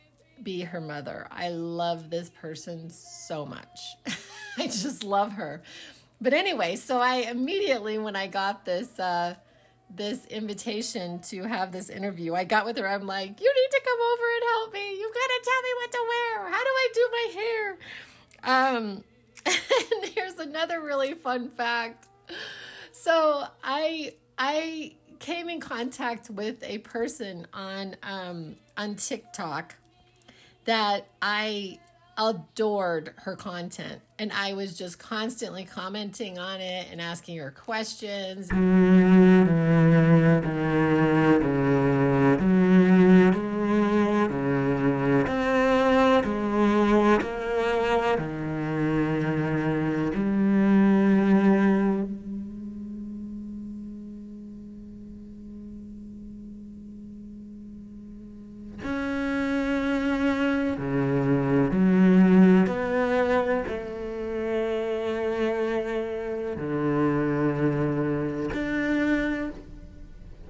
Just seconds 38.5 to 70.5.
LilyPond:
\new Staff \with { instrumentName = "cello" } { \time 4/4 \tempo 4 = 62 fis4 e4 dis4 cis4 | fis4 gis4 cis4 c'4 | gis4 ais4 dis2 | g2 gis2~ |
gis1~ | gis4 cis'2 cis4 | fis4 b4 a2~ | a4 d2 d'4 | }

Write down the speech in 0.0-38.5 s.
be her mother. I love this person so much. I just love her. But anyway, so I immediately when I got this. Uh, this invitation to have this interview. I got with her. I'm like, you need to come over and help me. You gotta tell me what to wear. How do I do my hair? Um, and here's another really fun fact. So I I came in contact with a person on um, on TikTok that I adored her content and I was just constantly commenting on it and asking her questions